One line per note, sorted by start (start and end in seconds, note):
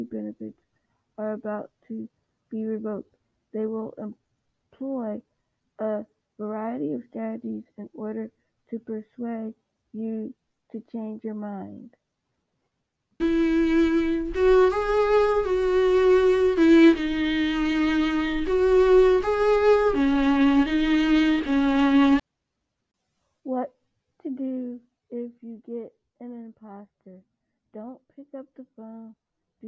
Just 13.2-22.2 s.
13.20 14.32 E4
14.35 14.71 F#4
14.71 15.44 G#4
15.44 16.57 F#4
16.57 16.94 E4
16.95 18.45 D#4
18.46 19.21 F#4
19.22 19.93 G#4
19.93 20.66 C#4
20.66 21.41 D#4
21.46 22.20 C#4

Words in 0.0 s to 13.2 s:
benefits are about to be revoked. They will employ a variety of strategies in order to persuade you to change your mind.